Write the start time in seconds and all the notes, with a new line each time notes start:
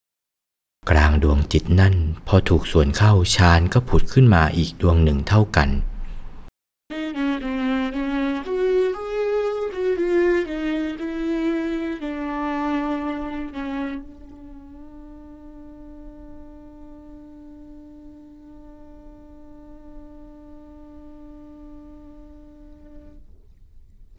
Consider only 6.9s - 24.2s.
6.90 D#4
7.14 C#4
7.41 C4
7.92 C#4
8.45 F#4
8.93 G#4
9.72 F#4
9.96 F4
10.45 D#4
10.98 E4
12.00 D4
13.52 C#4
14.01 D4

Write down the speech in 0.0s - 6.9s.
กลางดวงจิตนั่นพอถูกส่วนเข้าฌานก็ผุดขึ้นมาอีกดวงหนึ่งเท่ากัน